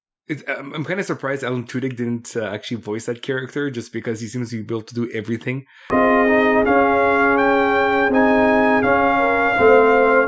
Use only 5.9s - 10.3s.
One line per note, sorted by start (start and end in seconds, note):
5.90 6.64 C4
5.90 6.27 F4
5.90 9.18 G#4
5.90 6.63 D#5
6.27 6.64 D#4
6.64 8.10 C#4
6.64 8.08 C#4
6.64 7.37 F5
7.37 8.10 G5
8.08 8.82 C4
8.08 8.82 D#4
8.08 8.82 G#5
8.82 9.56 C#4
8.82 10.27 F5
9.18 9.54 A#4
9.57 10.27 A3
9.57 10.27 C4
9.57 10.27 C5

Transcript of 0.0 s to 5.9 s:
I'm, I'm kind of surprised Alan Tudyk didn't uh, actually voice that character, just because he seems to be able to do everything.